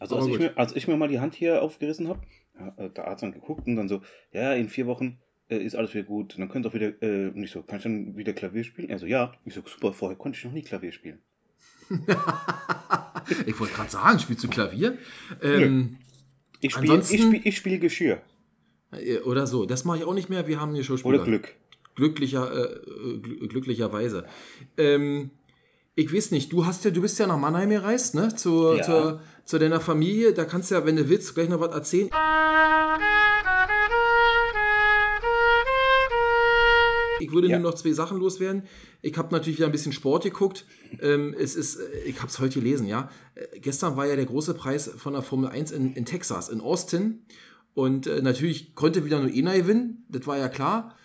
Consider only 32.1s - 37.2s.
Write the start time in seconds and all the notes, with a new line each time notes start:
32.12 D#4
32.99 G#4
33.44 F#4
33.68 G#4
33.89 A#4
34.53 G#4
35.22 A#4
35.65 C5
36.09 A#4